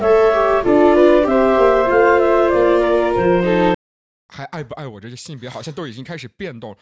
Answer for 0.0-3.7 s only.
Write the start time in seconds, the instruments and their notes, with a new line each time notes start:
0.00 tuba A3, viola A4, flute C#5, clarinet E5
0.33 viola G4
0.63 tuba D4, viola F4, flute A4, clarinet D5
0.94 flute B4
1.22 tuba C4, viola G4, clarinet E5
1.29 flute C5
1.57 tuba A#3
1.84 viola F4, clarinet F5
1.90 tuba A3
2.19 clarinet E5
2.49 tuba A#3, clarinet D5
2.80 flute A#4
3.15 tuba F3, clarinet C5
3.43 viola D#4, flute A4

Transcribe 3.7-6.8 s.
还爱不爱我这个性别，好像都已经开始变动。